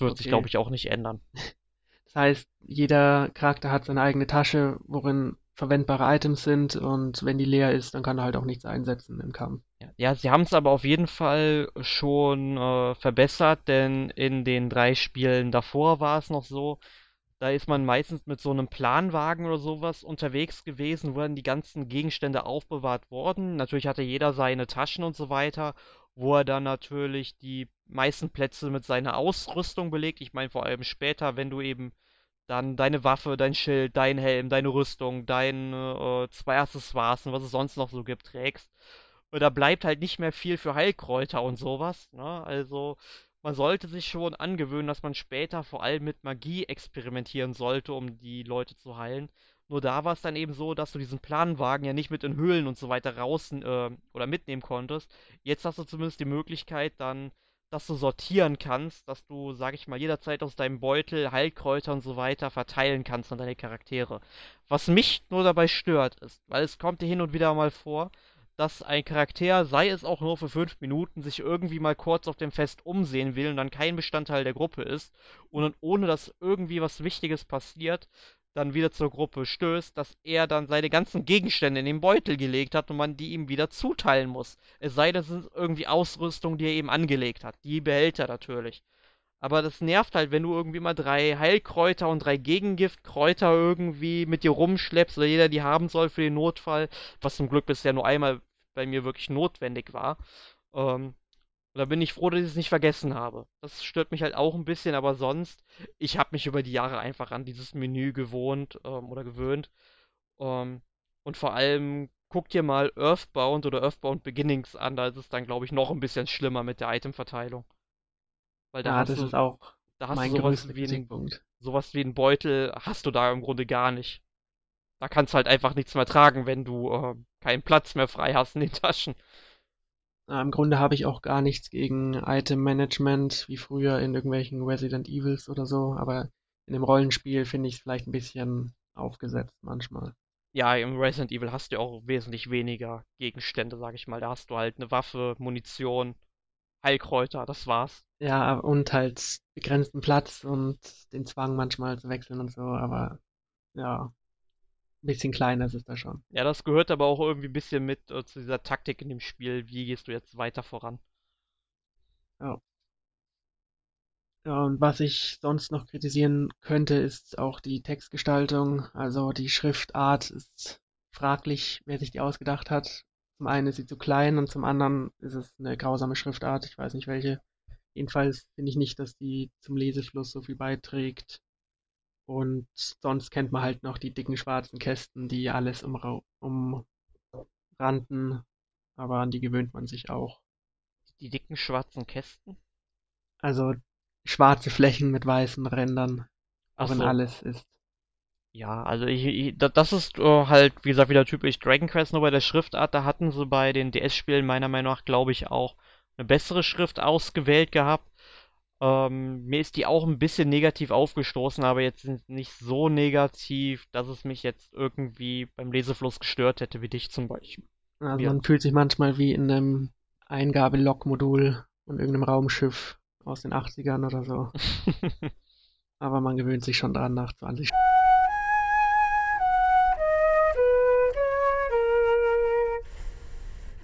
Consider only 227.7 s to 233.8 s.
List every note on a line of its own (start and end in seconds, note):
227.70 228.26 F#5
228.26 229.38 G#5
229.38 229.95 F#5
229.96 230.54 D#5
230.55 231.12 B4
231.14 231.69 C#5
231.69 232.84 A#4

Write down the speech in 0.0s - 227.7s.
wird okay. sich, glaube ich, auch nicht ändern. Das heißt, jeder Charakter hat seine eigene Tasche, worin verwendbare Items sind und wenn die leer ist, dann kann er halt auch nichts einsetzen im Kampf. Ja, ja sie haben es aber auf jeden Fall schon äh, verbessert, denn in den drei Spielen davor war es noch so, da ist man meistens mit so einem Planwagen oder sowas unterwegs gewesen, wo dann die ganzen Gegenstände aufbewahrt wurden. Natürlich hatte jeder seine Taschen und so weiter, wo er dann natürlich die meisten Plätze mit seiner Ausrüstung belegt. Ich meine vor allem später, wenn du eben dann deine Waffe, dein Schild, dein Helm, deine Rüstung, deine äh, zwei Accessoires und was es sonst noch so gibt, trägst. Und da bleibt halt nicht mehr viel für Heilkräuter und sowas. Ne? Also man sollte sich schon angewöhnen, dass man später vor allem mit Magie experimentieren sollte, um die Leute zu heilen. Nur da war es dann eben so, dass du diesen Planwagen ja nicht mit in Höhlen und so weiter raus äh, oder mitnehmen konntest. Jetzt hast du zumindest die Möglichkeit, dann dass du sortieren kannst, dass du, sag ich mal, jederzeit aus deinem Beutel Heilkräuter und so weiter verteilen kannst an deine Charaktere. Was mich nur dabei stört, ist, weil es kommt dir hin und wieder mal vor, dass ein Charakter, sei es auch nur für fünf Minuten, sich irgendwie mal kurz auf dem Fest umsehen will und dann kein Bestandteil der Gruppe ist und dann ohne dass irgendwie was Wichtiges passiert, dann wieder zur Gruppe stößt, dass er dann seine ganzen Gegenstände in den Beutel gelegt hat und man die ihm wieder zuteilen muss. Es sei denn, es sind irgendwie Ausrüstung, die er eben angelegt hat. Die behält er natürlich. Aber das nervt halt, wenn du irgendwie mal drei Heilkräuter und drei Gegengiftkräuter irgendwie mit dir rumschleppst oder jeder die haben soll für den Notfall, was zum Glück bisher nur einmal bei mir wirklich notwendig war. Ähm, da bin ich froh, dass ich es nicht vergessen habe. Das stört mich halt auch ein bisschen, aber sonst, ich habe mich über die Jahre einfach an dieses Menü gewohnt ähm, oder gewöhnt. Ähm, und vor allem guck dir mal Earthbound oder Earthbound Beginnings an, da ist es dann, glaube ich, noch ein bisschen schlimmer mit der Itemverteilung. Weil da ja, das du, ist auch da hast mein du sowas wie, ein, sowas wie ein Beutel, hast du da im Grunde gar nicht. Da kannst du halt einfach nichts mehr tragen, wenn du äh, keinen Platz mehr frei hast in den Taschen. Na, Im Grunde habe ich auch gar nichts gegen Item-Management, wie früher in irgendwelchen Resident Evils oder so, aber in dem Rollenspiel finde ich es vielleicht ein bisschen aufgesetzt manchmal. Ja, im Resident Evil hast du auch wesentlich weniger Gegenstände, sag ich mal. Da hast du halt eine Waffe, Munition, Heilkräuter, das war's. Ja, und halt begrenzten Platz und den Zwang manchmal zu wechseln und so, aber ja, ein bisschen kleiner ist es da schon. Ja, das gehört aber auch irgendwie ein bisschen mit äh, zu dieser Taktik in dem Spiel. Wie gehst du jetzt weiter voran? Ja. Ja, und was ich sonst noch kritisieren könnte, ist auch die Textgestaltung. Also die Schriftart ist fraglich, wer sich die ausgedacht hat. Zum einen ist sie zu klein und zum anderen ist es eine grausame Schriftart. Ich weiß nicht welche. Jedenfalls finde ich nicht, dass die zum Lesefluss so viel beiträgt. Und sonst kennt man halt noch die dicken schwarzen Kästen, die alles umranden. Aber an die gewöhnt man sich auch. Die dicken schwarzen Kästen? Also schwarze Flächen mit weißen Rändern, Ach wenn so. alles ist. Ja, also ich, ich, das ist uh, halt, wie gesagt, wieder typisch Dragon Quest, nur bei der Schriftart, da hatten sie bei den DS-Spielen meiner Meinung nach, glaube ich, auch eine bessere Schrift ausgewählt gehabt. Ähm, mir ist die auch ein bisschen negativ aufgestoßen, aber jetzt nicht so negativ, dass es mich jetzt irgendwie beim Lesefluss gestört hätte, wie dich zum Beispiel. Also ja. man fühlt sich manchmal wie in einem Eingabelog-Modul und irgendeinem Raumschiff aus den 80ern oder so. aber man gewöhnt sich schon dran nach 20